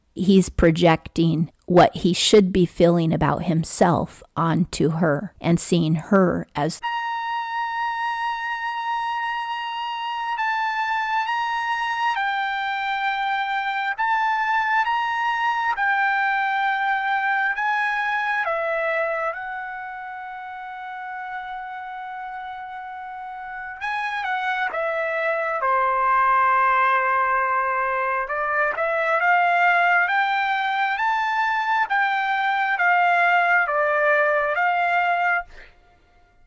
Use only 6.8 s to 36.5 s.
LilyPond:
\new Staff \with { instrumentName = "trumpet" } { \time 4/4 \tempo 4 = 67 ais''1 | a''4 ais''4 g''2 | a''4 ais''4 g''2 | gis''4 e''4 fis''2~ |
fis''2. gis''8 fis''8 | e''4 c''2. | d''8 e''8 f''4 g''4 a''4 | g''4 f''4 d''4 f''4 | }